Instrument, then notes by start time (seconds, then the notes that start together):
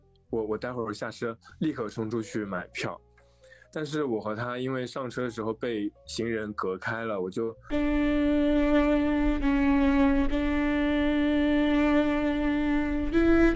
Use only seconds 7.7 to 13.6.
viola
7.70 D4
9.40 C#4
10.30 D4
13.12 E4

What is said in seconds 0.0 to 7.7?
我我待会儿下车立刻冲出去买票，但是我和他因为上车的时候被行人隔开了，我就